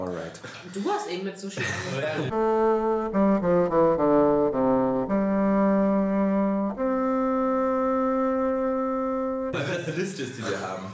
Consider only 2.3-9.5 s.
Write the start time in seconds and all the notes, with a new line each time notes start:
2.30 A3
3.12 G3
3.41 F3
3.69 E3
3.97 D3
4.51 C3
5.08 G3
6.76 C4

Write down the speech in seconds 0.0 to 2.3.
Alright. Du hast eben mit Sushi angefangen.